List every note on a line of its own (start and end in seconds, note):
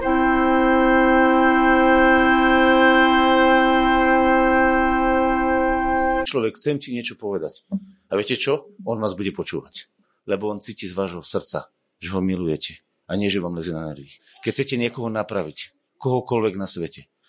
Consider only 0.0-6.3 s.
0.00 6.26 C4
0.00 6.26 E4
0.00 6.25 C5
0.00 6.26 G5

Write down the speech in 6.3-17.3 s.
človek, chcem ti niečo povedať. A viete čo? On vás bude počúvať. Lebo on cíti z vášho srdca, že ho milujete. A nie, že vám leze na nervy. Keď chcete niekoho napraviť, kohokoľvek na svete.